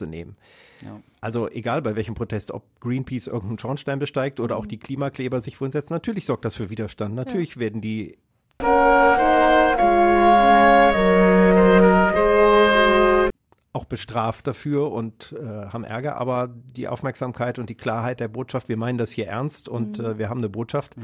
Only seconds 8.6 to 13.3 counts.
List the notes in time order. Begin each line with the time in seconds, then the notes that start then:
8.60 A#3 C#4 A#4 F#5
9.16 D#4 C5
9.76 G#3 F4 C#5 F5
10.36 C#4
10.91 F#3 A#4 D#5
11.55 C5
11.81 A#4
12.12 G#3 G#4 C5
12.74 F#4